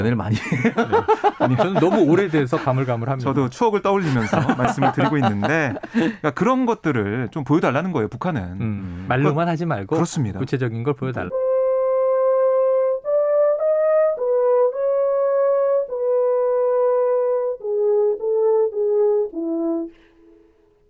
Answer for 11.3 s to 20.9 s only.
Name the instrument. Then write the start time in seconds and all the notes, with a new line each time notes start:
horn
11.30 C5
13.04 D5
13.59 D#5
14.17 B4
14.72 C#5
15.88 B4
17.60 G#4
18.19 A4
18.72 G#4
19.32 E4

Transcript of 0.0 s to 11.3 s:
연애를 많이 네. 아니, 저는 너무 오래돼서 가물가물합니다. 저도 추억을 떠올리면서 말씀을 드리고 있는데 그러니까 그런 것들을 좀 보여달라는 거예요. 북한은. 음, 말로만 그러니까, 하지 말고 그렇습니다. 구체적인 걸 보여달라.